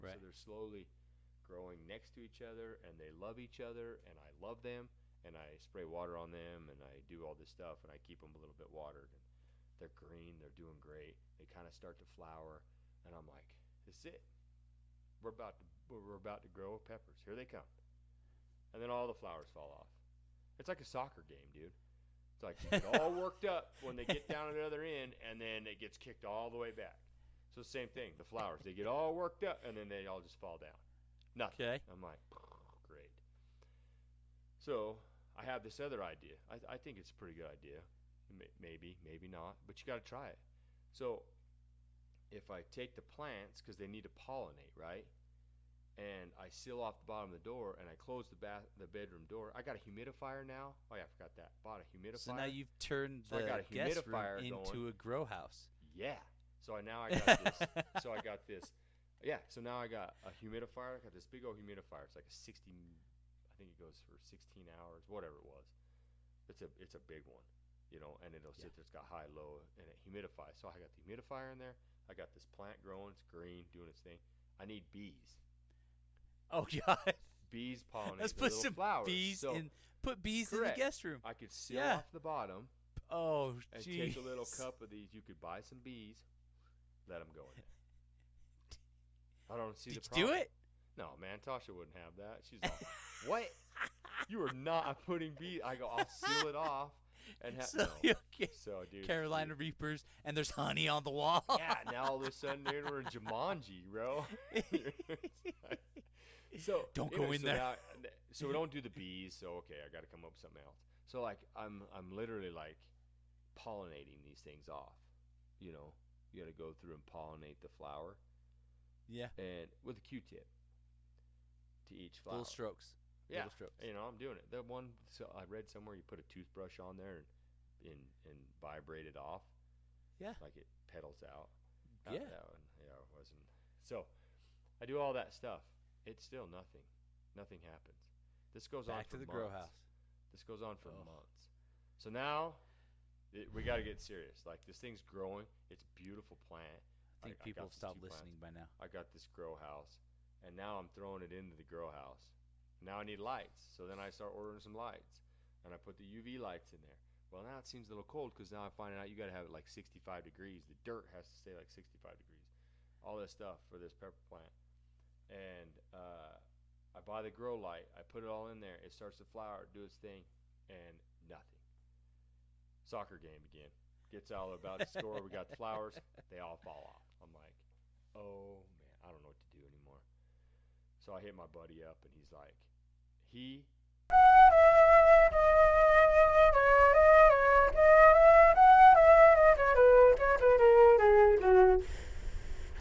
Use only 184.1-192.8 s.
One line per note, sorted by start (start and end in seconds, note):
184.10 184.49 F#5
184.49 185.31 E5
185.31 186.53 D#5
186.53 186.93 C#5
186.93 187.29 D#5
187.29 187.70 C#5
187.74 188.13 D#5
188.13 188.54 E5
188.54 188.94 F#5
188.95 189.35 E5
189.35 189.55 D#5
189.57 189.74 C#5
189.74 190.15 B4
190.18 190.38 C#5
190.40 190.58 B4
190.58 190.98 A#4
190.98 191.38 G#4
191.40 191.80 F#4